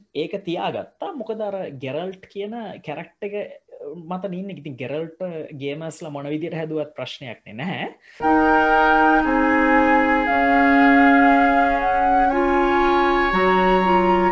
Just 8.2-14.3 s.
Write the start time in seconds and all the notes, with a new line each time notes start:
8.20 D#4 A#4 G5
9.23 C4 G#4 G#5
10.26 C#4 F5
11.79 F#5
12.29 F4 C#5 G#5
13.30 F#3 F#4 A#5
13.84 F4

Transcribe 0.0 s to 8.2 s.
ඒක තියාගත්තා. මොකදර ගෙරල්ට් කියන කැරක්ට එක මත නින්න ඉතින් ගෙරල්ට ගේමස්ල මොන විදියට හැදුවත් ප්‍රශ්නයක් නැහැ.